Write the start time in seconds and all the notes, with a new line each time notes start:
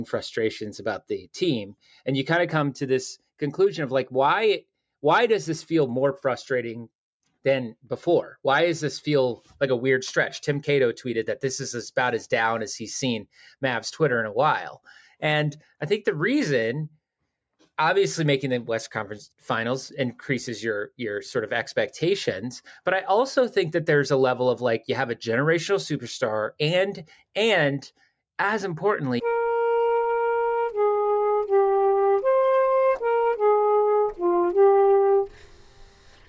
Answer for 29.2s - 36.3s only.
29.20 A#4
30.72 G#4
31.45 G4
32.21 C5
32.99 A#4
33.35 G#4
34.16 F4
34.52 G4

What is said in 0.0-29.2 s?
frustrations about the team, and you kind of come to this conclusion of like, why why does this feel more frustrating than before. Why does this feel like a weird stretch? Tim Cato tweeted that this is about as down as he's seen Mavs Twitter in a while. And I think the reason obviously making the West Conference Finals increases your your sort of expectations, but I also think that there's a level of like you have a generational superstar and and as importantly,